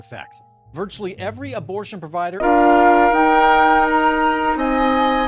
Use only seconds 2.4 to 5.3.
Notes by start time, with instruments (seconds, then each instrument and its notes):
2.40 bassoon D4, clarinet F4, oboe A#4, flute F5
3.11 bassoon D#4, clarinet D#4, flute G5
3.85 flute A#5
4.56 bassoon C4, oboe D#5, flute G#5